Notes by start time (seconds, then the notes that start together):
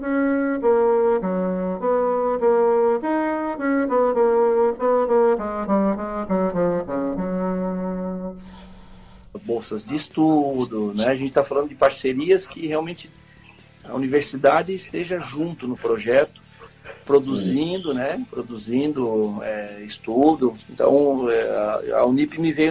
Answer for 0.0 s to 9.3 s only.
0.00 C#4
0.61 A#3
1.21 F#3
1.79 B3
2.40 A#3
3.02 D#4
3.58 C#4
3.88 B3
4.13 A#3
4.78 B3
5.07 A#3
5.38 G#3
5.67 G3
5.96 G#3
6.28 F#3
6.53 F3
6.87 C#3
7.16 F#3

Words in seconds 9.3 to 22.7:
bolsas de estudo, né? A gente está falando de parcerias que realmente a universidade esteja junto no projeto, produzindo, Sim. né? Produzindo é, estudo. Então, é, a Unip me veio